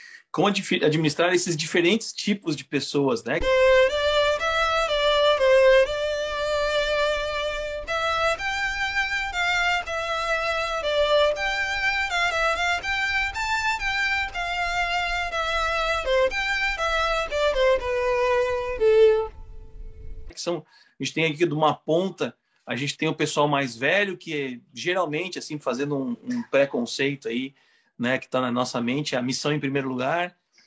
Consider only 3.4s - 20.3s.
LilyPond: \new Staff \with { instrumentName = "violin" } { \time 4/4 \tempo 4 = 121 c''4 d''4 e''4 d''4 | c''4 d''2.~ | d''4 e''4 g''2 | f''4 e''2 d''4 |
g''4. f''8 e''8 f''8 g''4 | a''4 g''4 f''2 | e''4. c''8 g''4 e''4 | d''8 c''8 b'2 a'4 | }